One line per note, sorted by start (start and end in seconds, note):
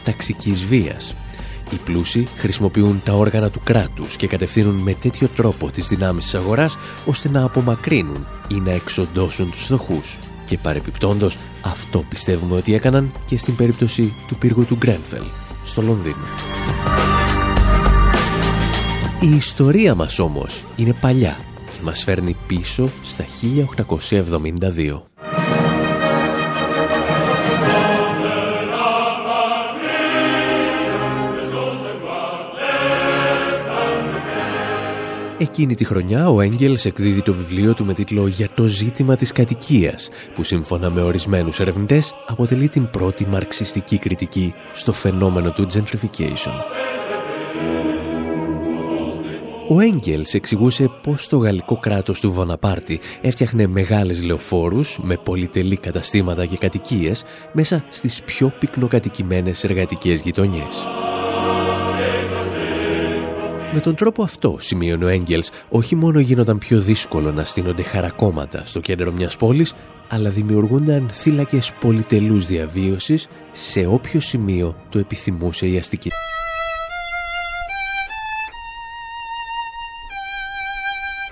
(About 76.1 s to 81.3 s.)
76.10 76.89 E5
76.89 77.68 F5
77.68 78.08 G5
78.09 78.49 A5
78.51 80.09 A#5
80.09 81.29 G5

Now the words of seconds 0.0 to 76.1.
ταξικής βίας οι πλούσιοι χρησιμοποιούν τα όργανα του κράτους και κατευθύνουν με τέτοιο τρόπο τις δυνάμεις της αγοράς ώστε να απομακρύνουν ή να εξοντώσουν τους φτωχούς. Και παρεπιπτόντος αυτό πιστεύουμε ότι έκαναν και στην περίπτωση του πύργου του Γκρένφελ στο Λονδίνο. Η ιστορία μας όμως είναι παλιά και μας φέρνει πίσω στα 1872. Εκείνη τη χρονιά ο Έγγελς εκδίδει το βιβλίο του με τίτλο «Για το ζήτημα της κατοικίας» που σύμφωνα με ορισμένους ερευνητές αποτελεί την πρώτη μαρξιστική κριτική στο φαινόμενο του gentrification. Ο Έγγελς εξηγούσε πως το γαλλικό κράτος του Βοναπάρτη έφτιαχνε μεγάλες λεωφόρους με πολυτελή καταστήματα και κατοικίες μέσα στις πιο πυκνοκατοικημένες εργατικές γειτονιές. Με τον τρόπο αυτό, σημείωνε ο Έγγελς, όχι μόνο γίνονταν πιο δύσκολο να στείνονται χαρακόμματα στο κέντρο μιας πόλης, αλλά δημιουργούνταν θύλακες πολυτελούς διαβίωσης σε όποιο σημείο το επιθυμούσε η αστική